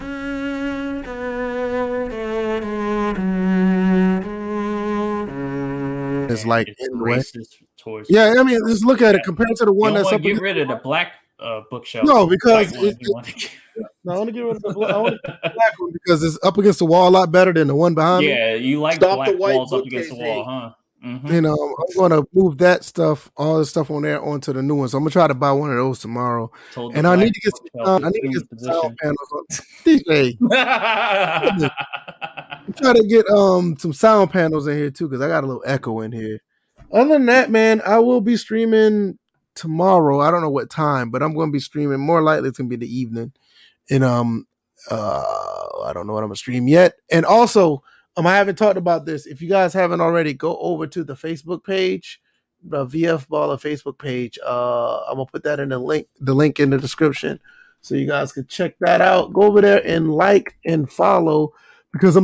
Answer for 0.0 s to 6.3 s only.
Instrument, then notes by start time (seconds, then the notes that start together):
cello
0.00 C#4
1.05 B3
2.11 A3
2.62 G#3
3.16 F#3
4.22 G#3
5.27 C#3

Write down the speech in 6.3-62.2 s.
is And like in the way. racist towards Yeah, I mean, just look at it compared to the one don't that's want up. get rid of the black uh, bookshelf. No, because White one it- you wanna get- No, I want to get rid of the black, I want the black one because it's up against the wall a lot better than the one behind me. yeah, you like Stop black the white walls up against the wall, huh? Mhm. You know, I'm going to move that stuff, all the stuff on there, onto the new one. So I'm gonna try to buy one of those tomorrow. Told And I need to get some. sound- I need to get some sound panels on. DJ, I'm trying to get um some sound panels in here too because I got a little echo in here. Other than that, man, I will be streaming tomorrow. I don't know what time, but I'm going to be streaming. More likely, it's to be the evening. And um, uh, I don't know what I'm gonna stream yet. And also, um, I haven't talked about this. If you guys haven't already, go over to the Facebook page, the VF Baller Facebook page. Uh, I'm gonna put that in the link, the link in the description, so you guys can check that out. Go over there and like and follow because I'm